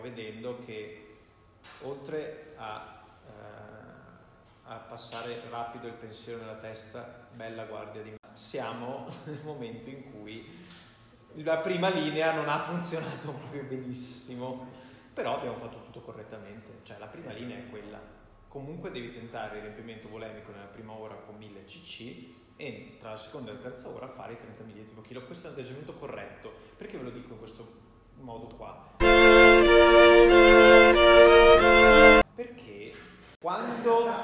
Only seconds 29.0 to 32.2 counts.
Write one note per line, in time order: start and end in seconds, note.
29.00 29.65 A3
29.00 31.90 F4
29.00 29.65 C5
29.00 29.60 F5
29.60 30.30 A#3
29.60 30.29 A#4
29.60 30.25 D5
30.28 30.93 A3
30.28 30.93 C5
30.28 30.92 F5
30.93 31.58 A#3
30.93 31.57 A#4
30.93 31.27 D5
31.27 31.59 D#5
31.59 32.22 A3
31.59 32.22 C5
31.59 32.22 F5
31.90 32.22 D#4